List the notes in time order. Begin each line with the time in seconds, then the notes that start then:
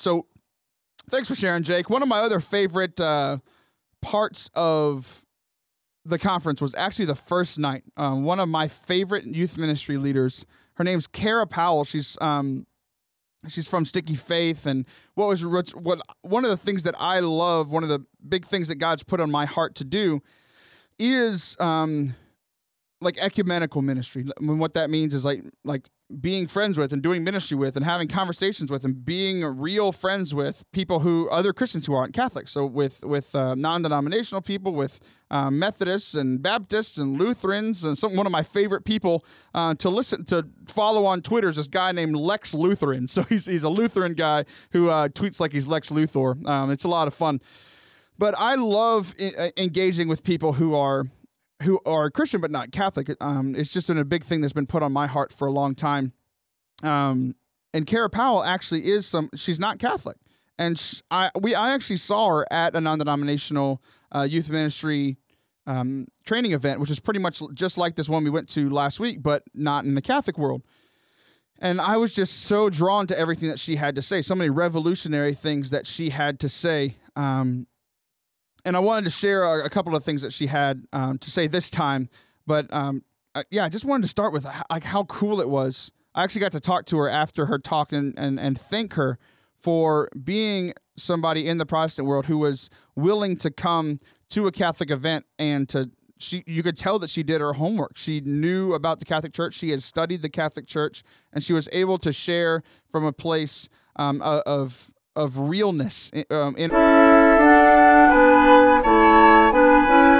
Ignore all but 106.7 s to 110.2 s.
106.70 C#4 E4 A4 E5
107.37 D4 F#5
108.09 B3 B4 G#5
108.82 A3 E4 C#5 A5
109.51 B3 D4 B4 G#5
109.87 C#4 E4